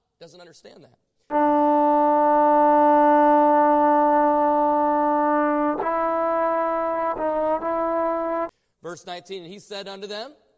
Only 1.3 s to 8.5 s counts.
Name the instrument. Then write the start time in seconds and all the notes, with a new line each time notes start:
trombone
1.30 D4
5.81 E4
7.17 D#4
7.60 E4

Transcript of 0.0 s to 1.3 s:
Doesn't understand that.